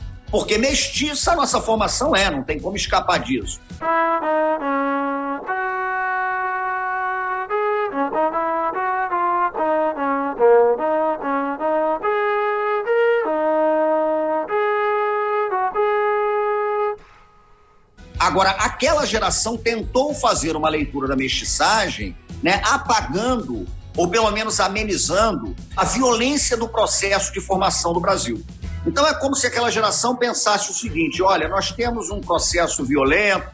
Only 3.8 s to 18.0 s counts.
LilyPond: \new Staff \with { instrumentName = "trombone" } { \time 4/4 \tempo 4 = 146 e'4 dis'4 cis'2 | fis'1~ | fis'4 gis'4 cis'8 dis'8 e'4 | fis'4 f'4 dis'4 cis'4 |
ais4 dis'4 cis'4 dis'4 | gis'2 ais'4 dis'4~ | dis'2 gis'2~ | gis'8 fis'8 gis'2. | }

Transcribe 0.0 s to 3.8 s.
Porque mestiça a nossa formação é, não tem como escapar disso.